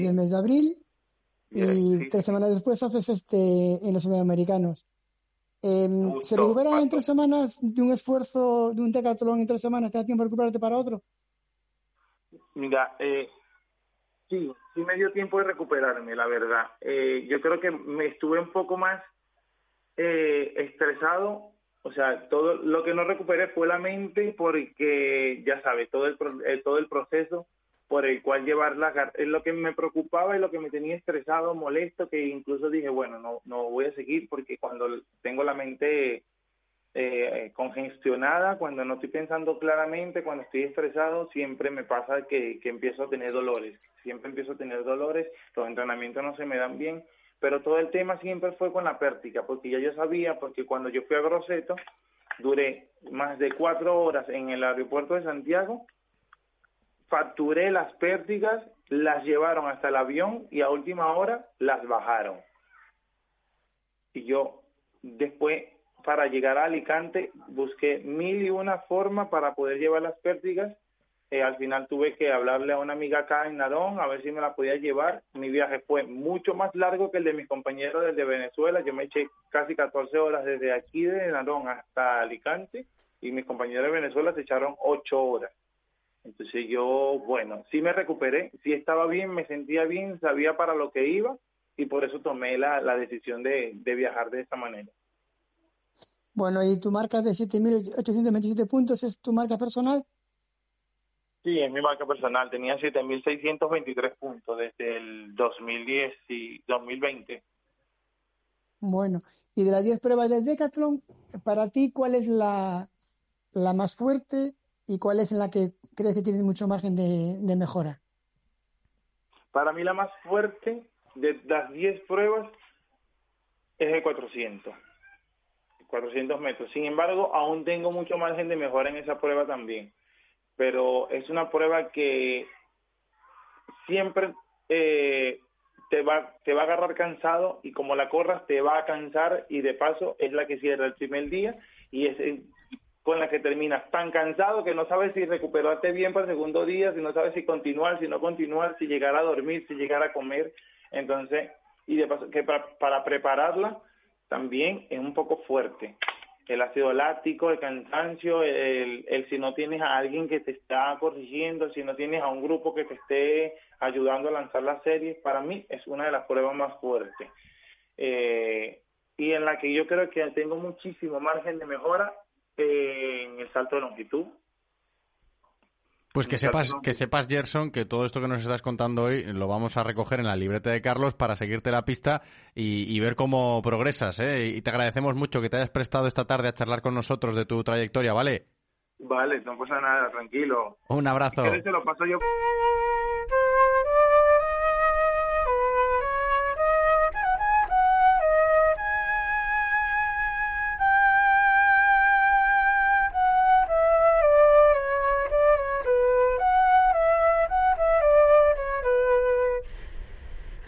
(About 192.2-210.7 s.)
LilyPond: \new Staff \with { instrumentName = "flute" } { \time 4/4 \tempo 4 = 110 ais'2 c''4 d''4 | dis''2 b'4 cis''4 | dis''4 gis''16 fis''16 gis''8 fis''4 dis''4 | gis''2.~ gis''8. g''16~ |
g''1 | fis''4 e''4 d''4 cis''4 | d''8 cis''8 b'4 fis''4 e''4 | fis''8 e''8 d''4 cis''8 b'4. | }